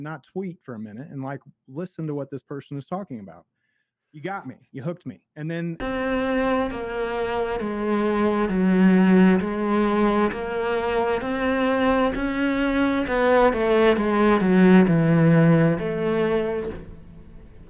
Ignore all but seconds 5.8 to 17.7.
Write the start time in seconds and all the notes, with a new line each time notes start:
5.80 C4
6.70 A#3
7.59 G#3
8.48 F#3
9.40 G#3
10.31 A#3
11.21 C4
12.14 C#4
13.07 B3
13.52 A3
13.96 G#3
14.40 F#3
14.87 E3
15.78 A3